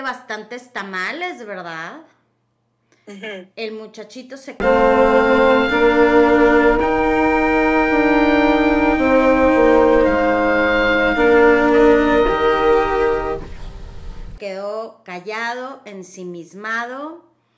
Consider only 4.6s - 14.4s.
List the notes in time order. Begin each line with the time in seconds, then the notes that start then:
4.60 A3 C4 C5 F5
5.69 A#3 D4 A#4
6.79 D#4 G5
7.89 D4
8.97 C4 C5
9.55 A#3
10.05 G#3 F5
11.15 A#3 D4 A#4
11.72 D#5
12.27 D#3 G4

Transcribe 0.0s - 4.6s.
bastantes tamales, ¿verdad? El muchachito se